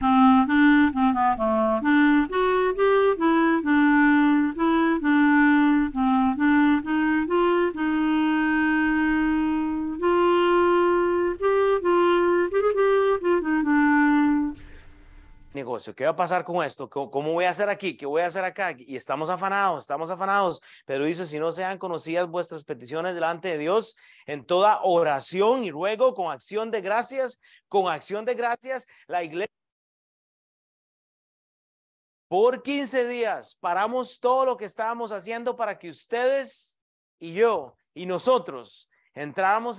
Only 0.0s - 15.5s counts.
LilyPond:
\new Staff \with { instrumentName = "clarinet" } { \time 4/4 \tempo 4 = 132 c'4 d'4 c'8 b8 a4 | d'4 fis'4 g'4 e'4 | d'2 e'4 d'4~ | d'4 c'4 d'4 dis'4 |
f'4 dis'2.~ | dis'2 f'2~ | f'4 g'4 f'4. g'16 gis'16 | g'4 f'8 dis'8 d'2 | }